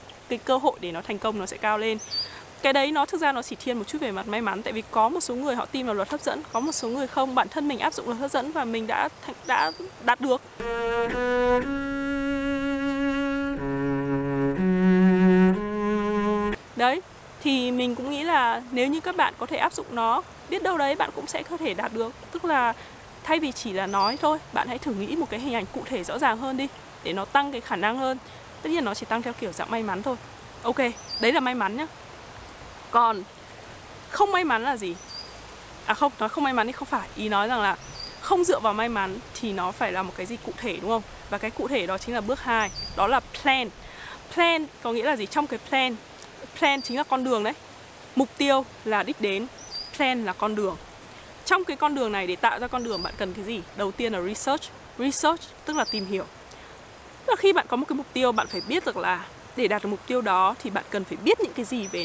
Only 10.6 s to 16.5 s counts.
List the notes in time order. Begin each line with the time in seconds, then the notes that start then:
10.60 A#3
11.13 B3
11.62 C#4
13.57 C#3
14.57 F#3
15.54 G#3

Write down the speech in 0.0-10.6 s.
cái cơ hội để nó thành công nó sẽ cao lên. Cái đấy nó, thực ra nó chỉ thiên một chút về mặt may mắn, tại vì có một số người họ tin vào luật hấp dẫn, có một số người không. Bản thân mình áp dụng luật hấp dẫn và mình đã đã đạt được.